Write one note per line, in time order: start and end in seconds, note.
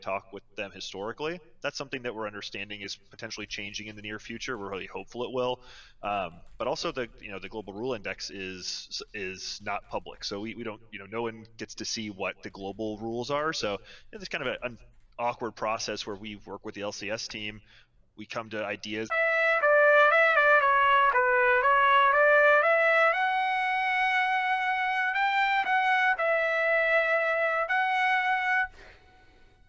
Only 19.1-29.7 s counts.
19.10 19.60 E5
19.61 20.11 D5
20.11 20.36 E5
20.36 20.60 D5
20.60 21.11 C#5
21.13 21.62 B4
21.62 22.12 C#5
22.12 22.62 D5
22.62 23.13 E5
23.13 25.14 F#5
25.14 25.64 G5
25.65 26.15 F#5
26.17 27.68 E5
27.68 28.69 F#5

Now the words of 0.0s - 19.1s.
talk with them historically. That's something that we're understanding is potentially changing in the near future. We're really hopeful it will. Um, but also the you know the global rule index is is not public, so we, we don't you know no one gets to see what the global rules are. So it's kind of an awkward process where we work with the LCS team we come to ideas